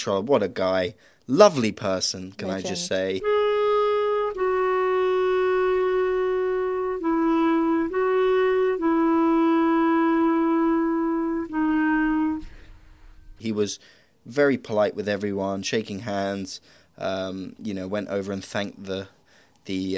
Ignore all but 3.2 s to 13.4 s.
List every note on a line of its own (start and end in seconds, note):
3.20 4.32 G#4
4.34 7.00 F#4
7.00 7.89 E4
7.90 8.78 F#4
8.78 11.47 E4
11.49 12.38 D#4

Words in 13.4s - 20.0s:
He was very polite with everyone, shaking hands. Um, you know, went over and thanked the the